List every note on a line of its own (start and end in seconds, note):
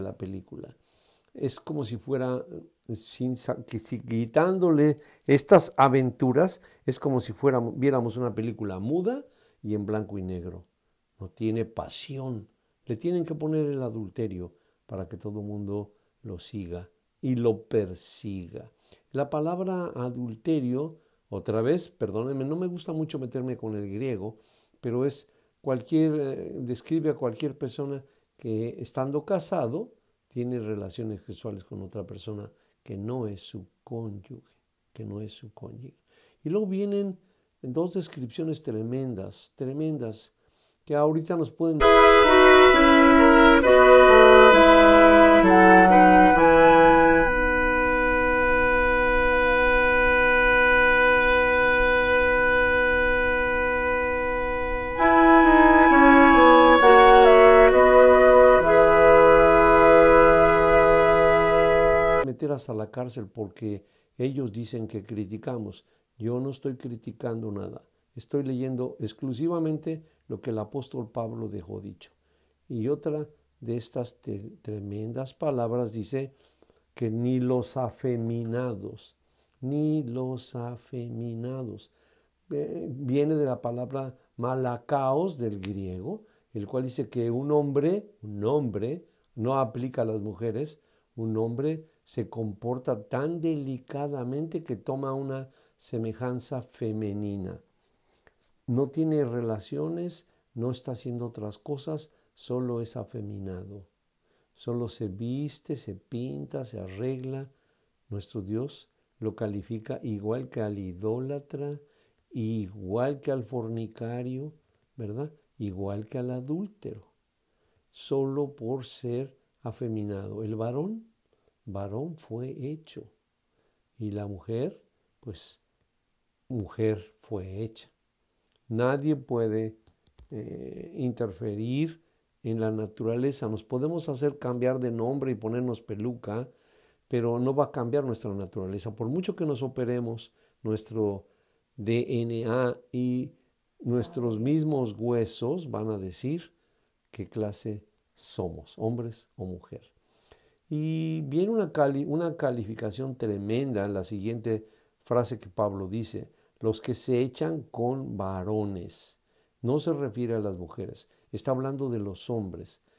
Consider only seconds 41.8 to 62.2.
41.80 42.23 E4
41.80 42.25 G#4
41.80 43.14 B4
41.80 43.58 E5
42.23 42.69 D#4
42.23 42.72 F#4
42.72 43.63 C#4
42.72 43.63 E4
43.18 43.62 A#4
43.62 44.08 B3
43.62 44.51 F#4
43.62 45.43 B4
43.62 44.53 D#5
44.08 44.53 A3
44.51 45.42 G#3
44.51 45.87 E4
44.51 45.43 E5
45.42 46.32 F#3
45.42 45.89 A4
45.42 46.36 F#5
45.88 46.33 D#4
45.88 55.90 B4
46.33 47.23 E3
46.33 47.24 E4
46.33 47.27 G#5
47.23 54.96 B3
47.23 54.97 D#4
47.23 54.96 F#5
54.96 55.43 E4
54.96 56.79 E4
54.96 56.77 G#5
55.43 55.89 D#4
55.89 56.33 C#4
55.89 57.71 C#5
56.33 56.78 B3
56.80 57.71 A#3
56.80 58.64 F#4
56.80 57.25 F#5
57.25 57.70 E5
57.71 58.59 B3
57.71 62.24 B4
57.71 58.62 D#5
58.59 62.22 E3
58.59 62.24 G#4
58.59 62.24 E5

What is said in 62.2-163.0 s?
meter hasta la cárcel porque ellos dicen que criticamos. Yo no estoy criticando nada. Estoy leyendo exclusivamente lo que el apóstol Pablo dejó dicho. Y otra de estas tremendas palabras dice que ni los afeminados, ni los afeminados. viene de la palabra malacaos del griego, el cual dice que un hombre, un hombre, no aplica a las mujeres, un hombre se comporta tan delicadamente que toma una semejanza femenina no tiene relaciones, no está haciendo otras cosas, solo es afeminado. Solo se viste, se pinta, se arregla. Nuestro Dios lo califica igual que al idólatra, igual que al fornicario, ¿verdad? Igual que al adúltero, solo por ser afeminado. El varón, varón fue hecho. Y la mujer, pues, mujer fue hecha. Nadie puede eh, interferir en la naturaleza. Nos podemos hacer cambiar de nombre y ponernos peluca, pero no va a cambiar nuestra naturaleza. Por mucho que nos operemos, nuestro DNA y nuestros mismos huesos van a decir qué clase somos, hombres o mujer. Y viene una, una calificación tremenda en la siguiente frase que Pablo dice, los que se echan con varones. No se refiere a las mujeres, está hablando de los hombres